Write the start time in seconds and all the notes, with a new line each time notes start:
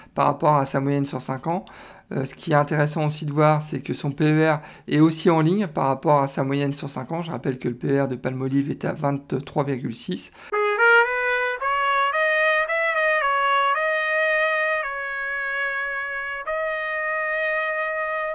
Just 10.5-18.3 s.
10.52 G#4
10.78 A#4
11.04 B4
11.60 C#5
12.12 D#5
12.68 E5
12.95 D#5
13.21 C#5
13.74 D#5
14.82 C#5
16.46 D#5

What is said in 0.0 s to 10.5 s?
par rapport à sa moyenne sur 5 ans. Euh, ce qui est intéressant aussi de voir, c'est que son PER est aussi en ligne par rapport à sa moyenne sur 5 ans. Je rappelle que le PER de Palmolive est à 23,6.